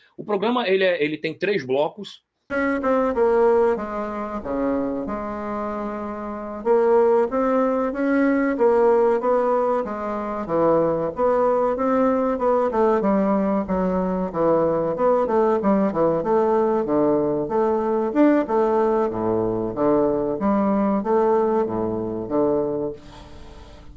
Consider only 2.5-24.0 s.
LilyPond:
\new Staff \with { instrumentName = "bassoon" } { \time 4/4 \tempo 4 = 94 cis'8 c'8 ais4 gis4 cis4 | gis2~ gis8 ais4 c'8~ | c'8 cis'4 ais4 b4 gis8~ | gis8 e4 b4 c'4 b8 |
a8 g4 fis4 e4 b8 | a8 g8 e8 a4 d4 a8~ | a8 d'8 a4 a,4 d4 | g4 a4 a,4 d4 | }